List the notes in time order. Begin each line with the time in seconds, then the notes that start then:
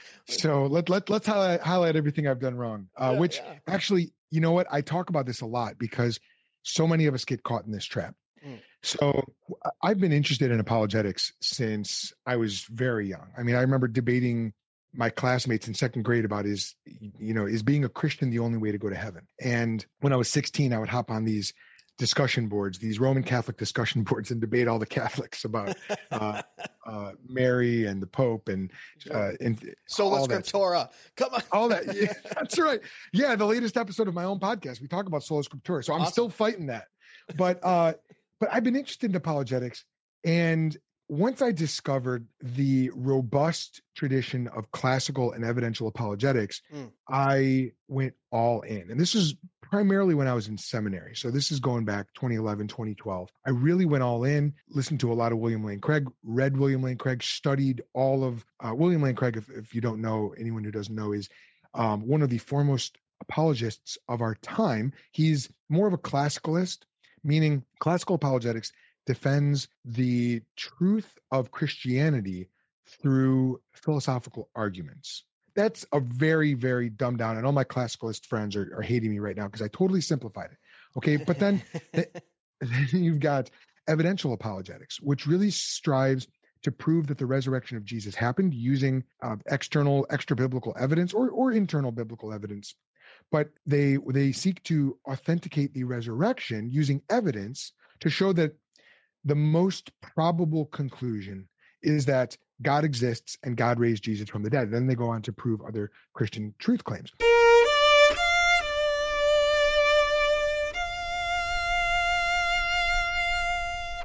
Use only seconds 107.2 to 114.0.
107.20 A#4
107.64 D5
108.16 F5
108.60 D5
110.73 F5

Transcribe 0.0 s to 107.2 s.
So let let let's highlight, highlight everything I've done wrong. Uh, yeah, which yeah. actually, you know what? I talk about this a lot because so many of us get caught in this trap. Mm. So I've been interested in apologetics since I was very young. I mean, I remember debating my classmates in second grade about is you know is being a christian the only way to go to heaven and when i was 16 i would hop on these discussion boards these roman catholic discussion boards and debate all the catholics about uh, uh, mary and the pope and uh, and sola scriptura come on. All that yeah, that's right. Yeah the latest episode of my own podcast. We talk about sola scriptura so i'm awesome. still fighting that. But uh but i've been interested in apologetics and once I discovered the robust tradition of classical and evidential apologetics, mm. I went all in. And this is primarily when I was in seminary. So this is going back 2011, 2012. I really went all in, listened to a lot of William Lane Craig, read William Lane Craig, studied all of uh, William Lane Craig. If, if, you don't know, anyone who doesn't know, is um, one of the foremost apologists of our time. He's more of a classicalist, meaning classical apologetics defends the truth of Christianity through philosophical arguments. That's a very, very dumbed down, and all my classicalist friends are, are hating me right now because I totally simplified it. Okay, but then, then you've got evidential apologetics, which really strives to prove that the resurrection of Jesus happened using uh, external, extra biblical evidence or, or internal biblical evidence but they they seek to authenticate the resurrection using evidence to show that the most probable conclusion is that God exists and God raised Jesus from the dead. Then they go on to prove other Christian truth claims.